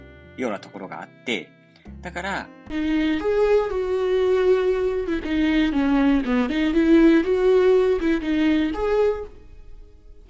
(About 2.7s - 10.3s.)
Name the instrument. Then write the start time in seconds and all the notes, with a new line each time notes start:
viola
2.70 D#4
3.20 G#4
3.69 F#4
5.07 E4
5.24 D#4
5.72 C#4
6.25 B3
6.49 D#4
6.73 E4
7.24 F#4
8.00 E4
8.21 D#4
8.73 G#4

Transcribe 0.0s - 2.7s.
ようなところがあって、だから、